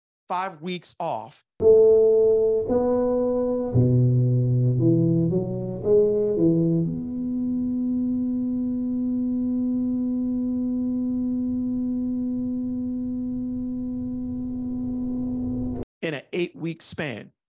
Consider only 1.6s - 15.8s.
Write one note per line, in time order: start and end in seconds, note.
1.60 2.65 A3
2.68 3.73 B3
3.73 4.79 B2
4.79 5.29 E3
5.29 5.82 F#3
5.83 6.36 G#3
6.36 6.85 E3
6.85 15.80 B3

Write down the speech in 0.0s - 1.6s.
five weeks off